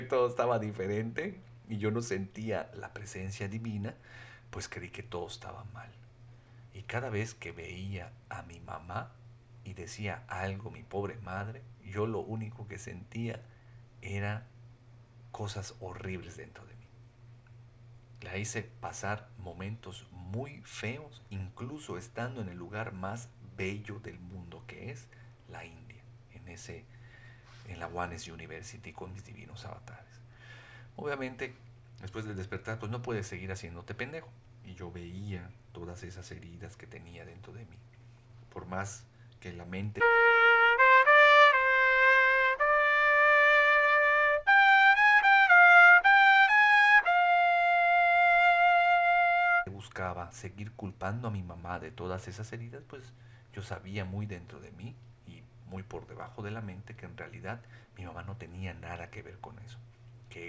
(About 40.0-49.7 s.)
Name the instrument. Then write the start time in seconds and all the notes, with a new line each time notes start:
trumpet
40.00 A#4
40.78 C5
41.05 D5
41.52 C5
42.59 D5
44.46 G5
44.95 G#5
45.22 G5
45.48 F5
46.03 G5
46.48 G#5
47.05 F5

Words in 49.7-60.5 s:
buscaba seguir culpando a mi mamá de todas esas heridas, pues yo sabía muy dentro de mí muy por debajo de la mente que en realidad mi mamá no tenía nada que ver con eso, que